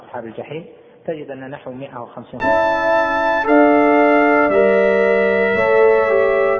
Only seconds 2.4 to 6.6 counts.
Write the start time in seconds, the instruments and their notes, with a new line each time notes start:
2.40 tuba C#4, trombone E4, horn E5, trumpet A5
3.44 tuba D4, trombone A4, horn D5, trumpet F5
4.49 tuba G3, trombone A#4, trumpet E5
5.54 tuba A3, trombone A4, horn C#5
6.09 trombone G4